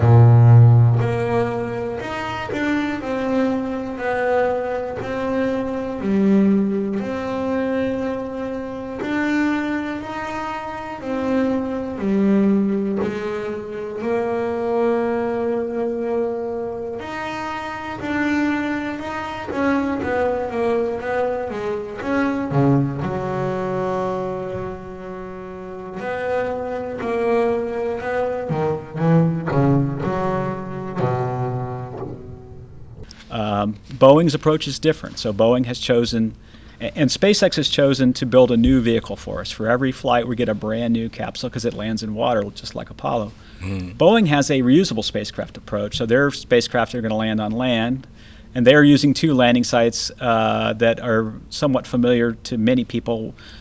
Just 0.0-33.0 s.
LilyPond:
\new Staff \with { instrumentName = "double bass" } { \time 4/4 \tempo 4 = 60 ais,4 ais4 dis'8 d'8 c'4 | b4 c'4 g4 c'4~ | c'4 d'4 dis'4 c'4 | g4 gis4 ais2~ |
ais4 dis'4 d'4 dis'8 cis'8 | b8 ais8 b8 gis8 cis'8 cis8 fis4~ | fis2 b4 ais4 | b8 dis8 e8 cis8 fis4 b,4 | }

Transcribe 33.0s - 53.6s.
Um, Boeing's approach is different. So Boeing has chosen, and SpaceX has chosen to build a new vehicle for us. For every flight, we get a brand new capsule because it lands in water, just like Apollo. Boeing has a reusable spacecraft approach. So their spacecraft are going to land on land, and they're using two landing sites uh, that are somewhat familiar to many people